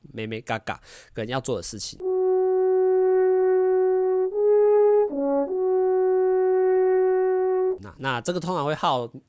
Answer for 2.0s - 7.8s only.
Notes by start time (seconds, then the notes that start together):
2.00 F#4
4.31 G#4
5.09 C#4
5.47 F#4